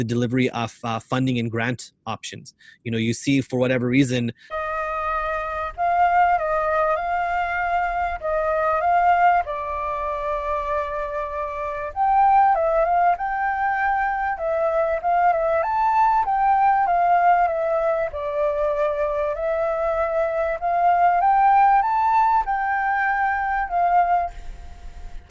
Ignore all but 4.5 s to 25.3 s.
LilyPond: \new Staff \with { instrumentName = "flute" } { \time 4/4 \tempo 4 = 97 dis''2 f''4 dis''4 | f''2 dis''4 f''4 | d''1 | g''4 e''8 f''8 g''2 |
e''4 f''8 e''8 a''4 g''4 | f''4 e''4 d''2 | e''2 f''4 g''4 | a''4 g''2 f''4 | }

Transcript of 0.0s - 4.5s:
the delivery of uh, funding and grant options. You know, you see for whatever reason,